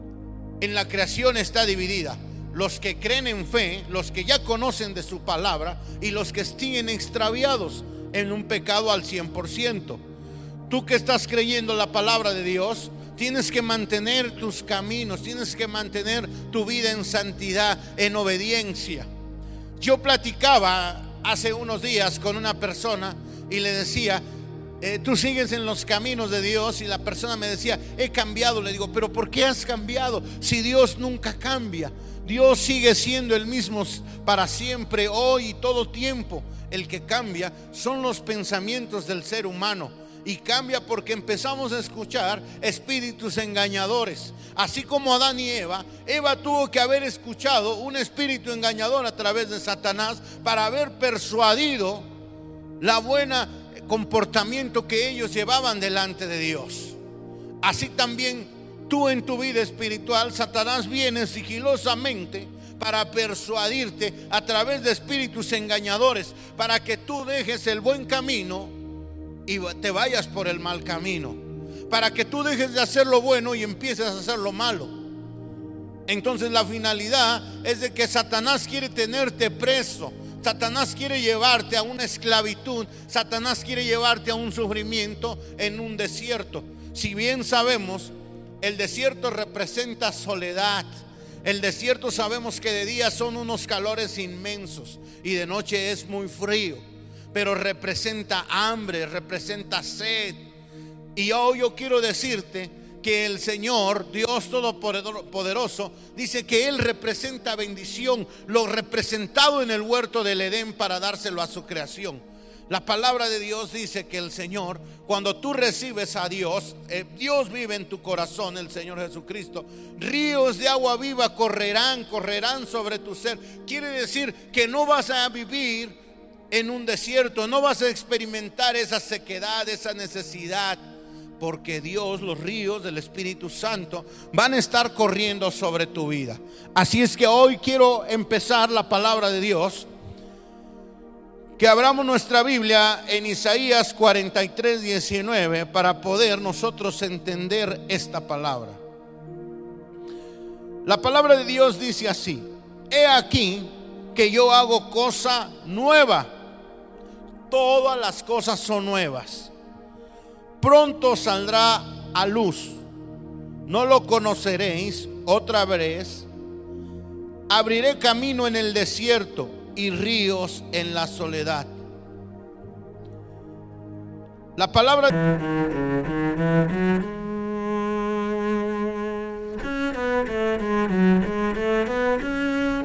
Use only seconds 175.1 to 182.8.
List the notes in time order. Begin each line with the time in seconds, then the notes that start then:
175.10 E3
175.39 D#3
175.72 C#3
176.06 D#3
176.37 E3
176.70 F#3
177.00 G#3
179.63 C#4
179.94 B3
180.27 A3
180.59 G#3
180.89 F#3
181.25 G#3
181.55 A3
181.87 B3
182.21 C#4